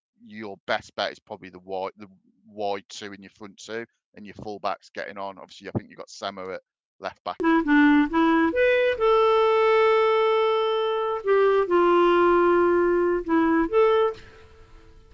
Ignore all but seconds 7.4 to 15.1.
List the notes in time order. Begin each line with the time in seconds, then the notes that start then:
7.40 E4
7.63 D4
8.09 E4
8.52 B4
8.98 A4
11.24 G4
11.67 F4
13.24 E4
13.69 A4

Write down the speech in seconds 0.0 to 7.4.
your best bet is probably the wide the wide two in your front two and your fullbacks getting on. Obviously, I think you've got Sema at left back.